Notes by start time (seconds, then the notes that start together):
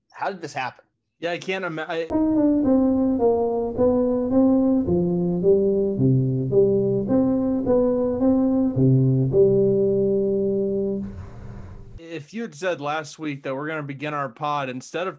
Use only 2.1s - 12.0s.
2.10 D#4
2.35 D4
2.64 C4
3.19 A#3
3.77 B3
4.30 C4
4.86 F3
5.42 G3
5.97 C3
6.50 G3
7.08 C4
7.66 B3
8.19 C4
8.75 C3
9.31 G3